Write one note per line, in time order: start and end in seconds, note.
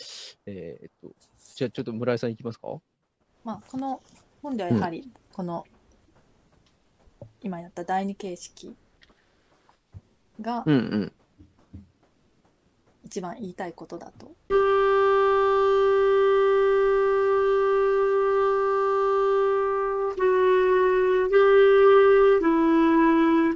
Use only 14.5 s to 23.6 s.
14.50 20.15 G4
20.17 21.30 F#4
21.30 22.40 G4
22.40 23.54 E4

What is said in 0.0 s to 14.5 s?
えーっと、じゃあちょっと村井さんいきますか？まあ、この本ではやはりこの、今やった第二形式がうんうん。一番言いたいことだと